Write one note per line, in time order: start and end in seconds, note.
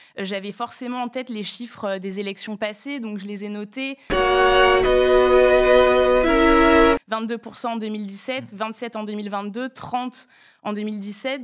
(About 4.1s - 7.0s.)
4.10 4.84 A#3
4.10 6.22 F#4
4.10 4.81 C#5
4.10 4.83 F#5
4.83 6.26 B3
4.83 6.26 B4
4.83 6.23 D#5
6.22 6.97 C#4
6.22 6.94 E4
6.22 6.97 A#4
6.22 6.94 E5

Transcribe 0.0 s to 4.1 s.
Mmh. J'avais forcément en tête les chiffres euh, des élections passées, donc je les ai notés